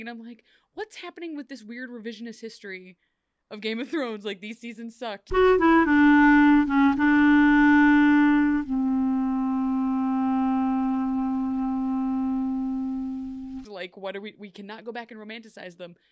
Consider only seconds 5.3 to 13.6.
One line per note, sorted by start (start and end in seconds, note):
5.31 5.59 F#4
5.59 5.85 E4
5.85 6.66 D4
6.66 6.94 C#4
6.97 8.63 D4
8.63 13.63 C4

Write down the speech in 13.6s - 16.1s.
Like, what are we? We cannot go back and romanticize them.